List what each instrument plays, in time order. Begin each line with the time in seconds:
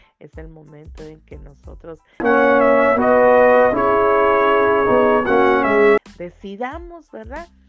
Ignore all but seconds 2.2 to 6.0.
2.20 tuba A#3, trombone C#4, horn C#5, trumpet F#5
2.60 trumpet E5
2.95 tuba B3, trombone F#4, horn B4
3.01 trumpet D#5
3.71 tuba C#4, trombone E4, horn G#4, trumpet C#5
4.85 tuba B3, trombone D#4
5.24 tuba A#3, trombone C#4, horn F#4, trumpet F#5
5.62 tuba G#3, horn G#4, trumpet E5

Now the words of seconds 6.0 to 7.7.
decidamos, ¿verdad?